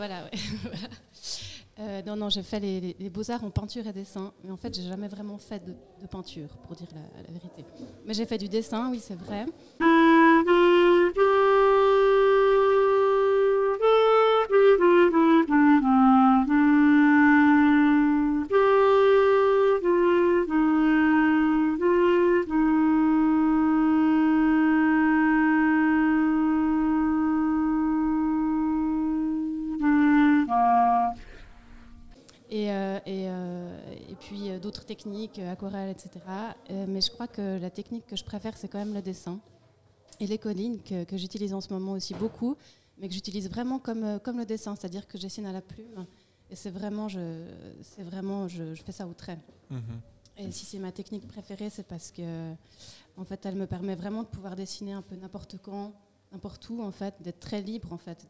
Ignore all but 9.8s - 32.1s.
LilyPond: \new Staff \with { instrumentName = "clarinet" } { \time 4/4 \tempo 4 = 90 e'4 f'4 g'2~ | g'2 a'4 g'8 f'8 | e'8 d'8 c'4 d'2~ | d'4 g'2 f'4 |
dis'2 f'4 dis'4~ | dis'1~ | dis'1~ | dis'2 d'4 ais4 | }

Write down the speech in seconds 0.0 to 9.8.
voilà. ouais, voilà. Euh, non, non, j'ai fait les, les- les beaux-arts en peinture et dessin. Mais en fait, j'ai jamais vraiment fait de, de peinture, pour dire la, la vérité. Mais j'ai fait du dessin, oui, c'est vrai.